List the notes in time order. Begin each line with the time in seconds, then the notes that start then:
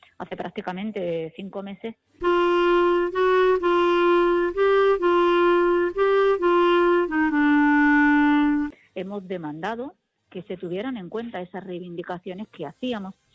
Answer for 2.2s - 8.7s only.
2.21 F4
3.12 F#4
3.60 F4
4.53 G4
4.98 F4
5.94 G4
6.38 F4
7.07 D#4
7.30 D4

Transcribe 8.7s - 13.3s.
hemos demandado que se tuvieran en cuenta esas reivindicaciones que hacíamos